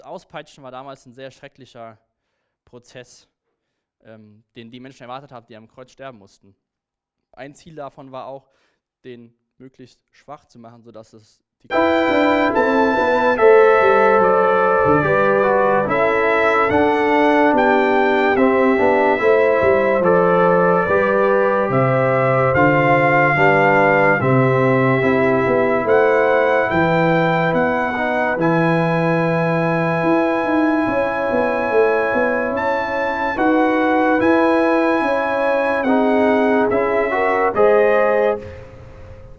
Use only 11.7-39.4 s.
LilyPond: <<
  \new Staff \with { instrumentName = "trumpet" } { \time 4/4 \tempo 4 = 72 g''4 a''4 e''4 d''4~ | d''4 e''4 fis''4 g''4 | e''2 d''2 | e''4 f''2 e''4~ |
e''4 fis''4 g''4 fis''4 | gis''1~ | gis''4 a''4 fis''4 gis''4~ | gis''4 fis''4 e''4 dis''4 | }
  \new Staff \with { instrumentName = "horn" } { \time 4/4 b'4 a'8 b'8 c''2 | b'4 a'2 g'4~ | g'4 c''2 b'4 | c''2 b'4 g'4~ |
g'4 c''4 b'2~ | b'2. cis''4~ | cis''2 b'2 | cis''4 gis'4. ais'8 c''4 | }
  \new Staff \with { instrumentName = "trombone" } { \time 4/4 e'2 a'2 | g'8 fis'8 e'4 d'2 | c'8 d'8 e'4 a'4 g'4~ | g'4 f'4 d'4 c'4 |
e'2.~ e'8 dis'8 | e'1~ | e'2 fis'4 e'4~ | e'4 dis'4 e'8 fis'8 gis'4 | }
  \new Staff \with { instrumentName = "tuba" } { \time 4/4 e'8 d'8 c'8 b8 a8 g8 fis8. d16 | g4 cis'4 d'4 b4 | c'8 b8 a8 g8 f4 g4 | c4 d4 g4 c4 |
c'8 b8 a4 e4 b4 | e2 e'8 dis'8 cis'8 b8 | a8 b8 cis'4 dis'4 e'4 | cis'4 c'4 cis'4 gis4 | }
>>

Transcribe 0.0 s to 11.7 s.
Auspeitschen war damals ein sehr schrecklicher Prozess, ähm, den die Menschen erwartet haben, die am Kreuz sterben mussten. Ein Ziel davon war auch, den möglichst schwach zu machen, sodass es die